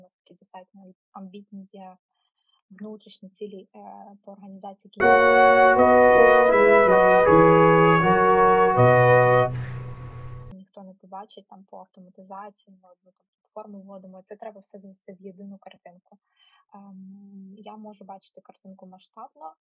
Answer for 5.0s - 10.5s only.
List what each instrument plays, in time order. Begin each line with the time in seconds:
5.00 tuba A#3, trombone F#4, horn C#5, trumpet F#5
5.75 tuba B3, horn B4, trumpet D#5
6.15 tuba A#3
6.47 tuba G#3, trombone E4, trumpet E5
6.85 tuba F#3, trombone F#4, trumpet D#5
7.24 tuba E3, trombone G#4, trumpet C#5
8.02 tuba F#3, trombone F#4, horn A#4
8.74 tuba B2, horn B4, trumpet D#5